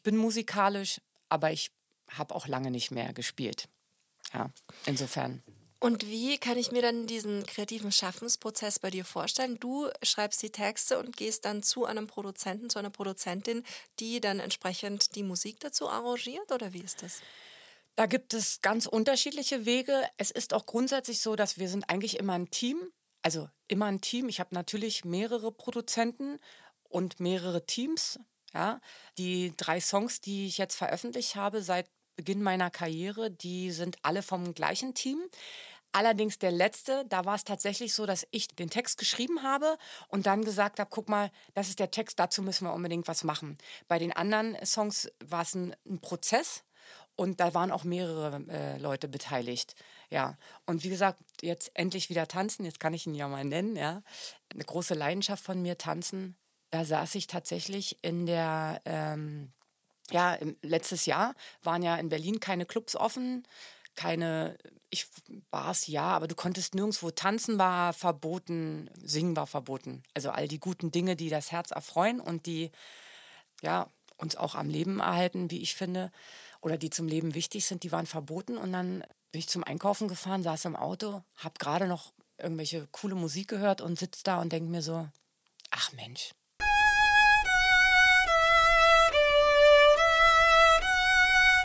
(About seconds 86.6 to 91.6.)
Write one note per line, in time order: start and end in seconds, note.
86.60 87.44 G#5
87.44 88.26 F#5
88.26 89.10 E5
89.12 89.96 D5
89.96 90.81 E5
90.81 91.64 F#5